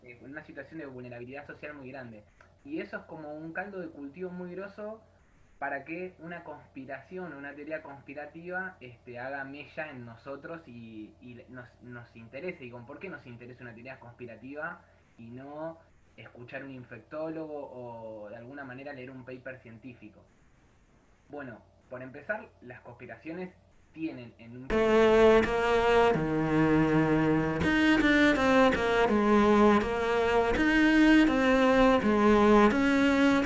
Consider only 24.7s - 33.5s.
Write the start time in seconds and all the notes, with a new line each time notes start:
24.70 A3
25.44 A#3
26.14 D#3
27.63 D#4
28.01 D4
28.36 C4
28.75 A#3
29.08 G#3
29.81 A#3
30.56 D#4
31.27 C4
32.02 G#3
32.71 C#4